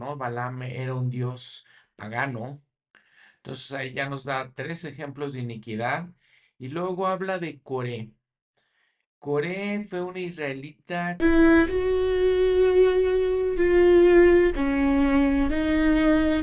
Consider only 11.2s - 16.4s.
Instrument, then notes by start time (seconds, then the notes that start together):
viola
11.20 E4
11.68 F#4
13.57 F4
14.55 C#4
15.50 D#4